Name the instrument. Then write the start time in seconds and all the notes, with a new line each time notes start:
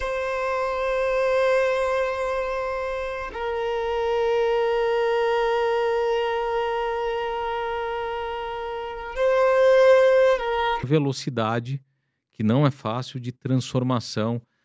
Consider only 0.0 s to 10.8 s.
violin
0.00 C5
3.33 A#4
9.15 C5
10.38 A#4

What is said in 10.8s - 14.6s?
velocidade, que não é fácil, de transformação